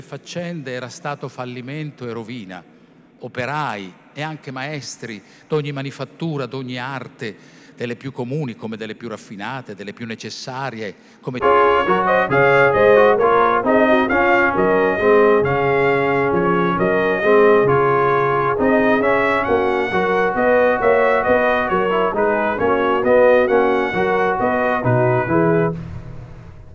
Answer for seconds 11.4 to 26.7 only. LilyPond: <<
  \new Staff \with { instrumentName = "trumpet" } { \time 4/4 \tempo 4 = 134 cis''4. dis''8 f''4 dis''4 | cis''4 dis''4 f''4 dis''4~ | dis''4 f''2 cis''4 | dis''2 cis''2 |
dis''4 e''4 fis''2 | dis''4 e''4 dis''4 cis''4 | b'4 cis''4 dis''4 fis''4~ | fis''4 dis''4 b'2 | }
  \new Staff \with { instrumentName = "horn" } { \time 4/4 gis'4 ais'8 c''8 cis''4 c''4 | ais'4 gis'8 fis'8 f'4 ais'4 | gis'1 | ais'4 gis'2.~ |
gis'2 fis'4 ais'4 | b'4 cis''4 b'4 ais'4 | gis'4 fis'2. | ais'4 b'4 fis'4 gis'4 | }
  \new Staff \with { instrumentName = "trombone" } { \time 4/4 f'4 fis'4 gis'4. fis'8 | f'4 dis'4 cis'2 | c'4 cis'2.~ | cis'4 c'4 f'2 |
dis'4 cis'2 fis'4~ | fis'2.~ fis'8 e'8 | dis'4 cis'4 b4 cis'4 | fis'2 dis'4 e'4 | }
  \new Staff \with { instrumentName = "tuba" } { \time 4/4 cis'4 fis4 cis4 gis4 | ais4 c'4 cis'4 fis4 | gis4 cis2 f4 | fis4 gis4 cis2 |
c'4 cis'4 ais4 fis4 | b4 ais4 b4 fis4 | gis4 ais4 b4 ais4 | fis4 b4 b,4 e4 | }
>>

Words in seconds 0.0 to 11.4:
faccende era stato fallimento e rovina, operai e anche maestri d'ogni manifattura, d'ogni arte, delle più comuni come delle più raffinate, delle più necessarie come